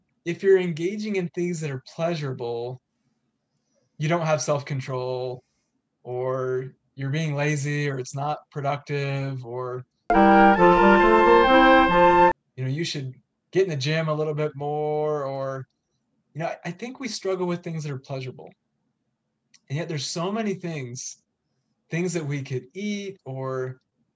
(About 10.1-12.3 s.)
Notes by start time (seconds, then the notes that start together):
10.10 G3 E4 A#4 G5
10.54 F3 F4 A4 A5
10.75 G3 A#4
10.99 A3 C5
11.24 A#3
11.43 C4 G5
11.49 E4
11.87 F3 F4 A5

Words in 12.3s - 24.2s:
you know, you should get in the gym a little bit more, or you know, I think we struggle with things that are pleasurable. And yet there's so many things, things that we could eat or